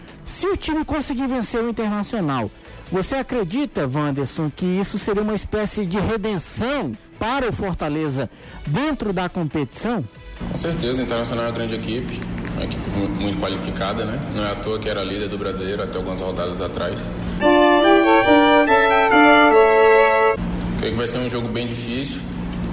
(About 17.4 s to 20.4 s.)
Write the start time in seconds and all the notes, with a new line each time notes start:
17.40 D4 F4 D5 A5
17.80 E4 G4 G5
18.03 A4 C#5
18.23 D4 A#4 D5
18.66 C#4 A4 E5 A5
18.90 G5
19.10 D4 D5 F5
19.50 A3 C#5 E5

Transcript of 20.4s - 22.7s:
Creio que vai ser um jogo bem difícil,